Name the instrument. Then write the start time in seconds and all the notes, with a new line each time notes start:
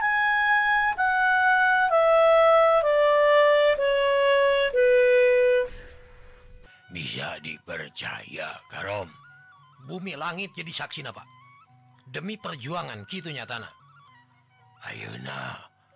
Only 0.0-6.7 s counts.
clarinet
0.00 G#5
0.96 F#5
1.90 E5
2.82 D5
3.77 C#5
4.73 B4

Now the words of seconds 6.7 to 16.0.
bisa dipercaya Karom. Bumi langit jadi saksi Pak demi perjuangan gitunya tanah Ayeuna